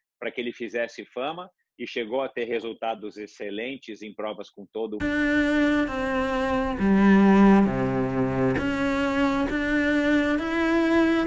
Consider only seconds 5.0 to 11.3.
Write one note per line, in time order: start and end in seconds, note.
5.00 5.87 D4
5.87 6.77 C4
6.79 7.65 G3
7.65 8.55 C3
8.58 9.47 C#4
9.49 10.38 D4
10.38 11.27 E4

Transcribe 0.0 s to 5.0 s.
Para que ele fizesse fama e chegou a ter resultados excelentes em provas com todo